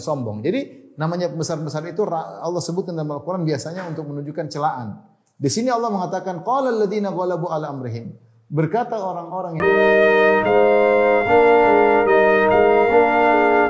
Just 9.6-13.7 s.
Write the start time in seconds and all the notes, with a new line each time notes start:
9.60 G3 D#4 A#4 D#5
10.43 G#3 C5 F5
11.24 A#3 D4 A#4
11.65 G#3
12.04 G3 D#4 D#5
12.50 G#3 F5
12.88 A#3 D4
13.29 G#4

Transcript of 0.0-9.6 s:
sombong. Jadi namanya pembesar-pembesar itu Allah sebutkan dalam Al-Qur'an biasanya untuk menunjukkan celaan. Di sini Allah mengatakan qala alladziina ghalabu ala amrihim. Berkata orang-orang